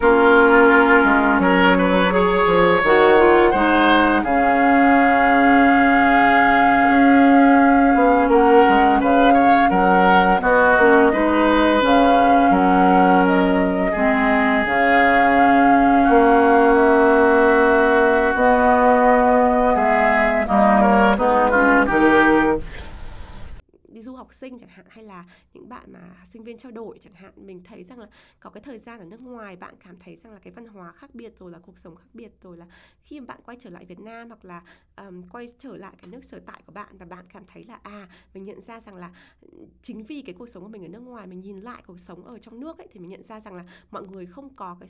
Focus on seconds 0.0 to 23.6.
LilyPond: <<
  \new Staff \with { instrumentName = "flute" } { \time 4/4 \tempo 4 = 85 ais'2 cis''2 | fis''2 f''2~ | f''2.~ f''8. fis''16~ | fis''8. f''4 fis''4 dis''4~ dis''16~ |
dis''8. f''4 fis''4 dis''4~ dis''16~ | dis''8. f''2. e''16~ | e''2 dis''2 | e''4 dis''8 cis''8 b'4 ais'4 | }
  \new Staff \with { instrumentName = "oboe" } { \time 4/4 f'2 ais'8 b'8 cis''4~ | cis''4 c''4 gis'2~ | gis'2.~ gis'8. ais'16~ | ais'8. b'8 cis''8 ais'4 fis'4 b'16~ |
b'4.~ b'16 ais'2 gis'16~ | gis'2~ gis'8. fis'4~ fis'16~ | fis'1 | gis'4 dis'8 ais'8 dis'8 f'8 g'4 | }
  \new Staff \with { instrumentName = "clarinet" } { \time 4/4 cis'2. gis'4 | fis'8 f'8 dis'4 cis'2~ | cis'1~ | cis'2~ cis'8. b8 cis'8 dis'16~ |
dis'8. cis'2. c'16~ | c'8. cis'2.~ cis'16~ | cis'2 b2~ | b4 ais4 b8 cis'8 dis'4 | }
  \new Staff \with { instrumentName = "bassoon" } { \time 4/4 ais4. gis8 fis4. f8 | dis4 gis4 cis2~ | cis4.~ cis16 cis'4. b8 ais16~ | ais16 gis8 cis4 fis4 b8 ais8 gis16~ |
gis8. cis4 fis2 gis16~ | gis8. cis2 ais4~ ais16~ | ais2 b2 | gis4 g4 gis4 dis4 | }
>>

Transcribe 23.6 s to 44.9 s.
đi du học sinh chẳng hạn hay là những bạn mà sinh viên trao đổi chẳng hạn mình thấy rằng là có cái thời gian ở nước ngoài bạn cảm thấy rằng là cái văn hóa khác biệt rồi là cuộc sống khác biệt rồi là khi mà bạn quay trở lại Việt Nam hoặc là um, quay trở lại cái nước sở tại của bạn và bạn cảm thấy là à mình nhận ra rằng là chính vì cái cuộc sống của mình ở nước ngoài mình nhìn lại cuộc sống ở trong nước ấy thì mình nhận ra rằng là mọi người không có cái